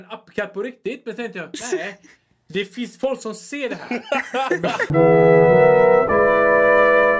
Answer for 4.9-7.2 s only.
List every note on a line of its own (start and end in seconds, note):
4.90 5.48 E3
4.90 6.07 B3
4.90 5.49 G#4
4.90 6.08 E5
5.48 6.05 F#3
5.48 6.07 A#4
6.08 7.20 G#3
6.08 7.20 E4
6.08 7.20 B4
6.08 7.20 D5